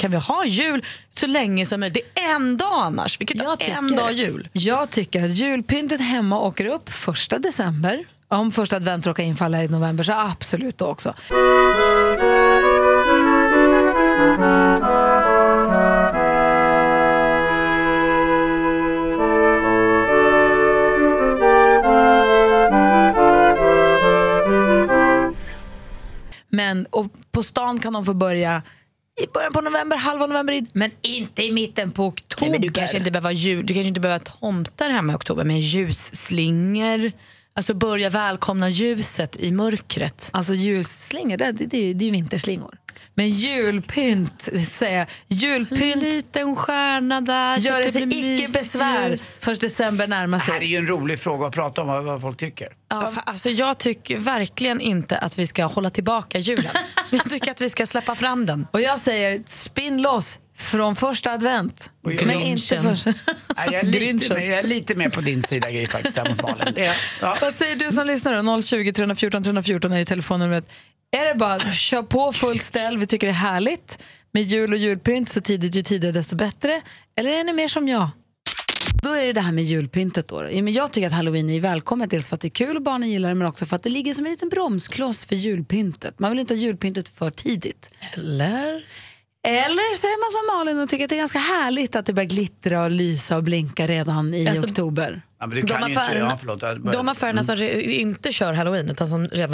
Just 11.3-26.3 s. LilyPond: <<
  \new Staff \with { instrumentName = "flute" } { \time 4/4 \tempo 4 = 137 dis''4 e''4 fis''4 d''4 | cis''4 b'2 a'4 | b'4 cis''4 dis''4 e''4~ | e''2 b'2~ |
b'2 d''4 cis''4 | d''2. g''4 | f''4 e''8 f''8 g''4 f''4 | e''4 d''2 c''4 | }
  \new Staff \with { instrumentName = "oboe" } { \time 4/4 b'2 cis''4. b'8~ | b'8 a'4 gis'16 fis'16 gis'4 fis'4 | e'2 fis'4 gis'4~ | gis'1~ |
gis'2 a'2~ | a'2. d''4 | c''2 b'4 a'8 b'8 | c''2 b'4 g'4 | }
  \new Staff \with { instrumentName = "clarinet" } { \time 4/4 fis'4 gis'4 fis'2 | e'4 fis'4 e'8 d'8 cis'4 | b4 a2 b4~ | b2 e'2~ |
e'1 | fis'2. g'4 | c'4 a'4 d'8 e'8 f'4 | g'4 a'4 g'8 f'8 e'4 | }
  \new Staff \with { instrumentName = "bassoon" } { \time 4/4 b4 gis4 ais4 b4 | cis'4 d'4 e'8 e8 fis4 | gis4 a4 fis4 e4~ | e1~ |
e2 a4 a,4 | d2 d'8 c'8 ais4 | a2 g4 d4 | e4 f4 g4 c4 | }
>>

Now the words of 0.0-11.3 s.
Kan vi ha jul så länge som möjligt? Det är en dag annars. Vi kan Jag ta en dag jul. Jag tycker att julpyntet hemma åker upp första december. Om första advent råkar infalla i november så absolut då också.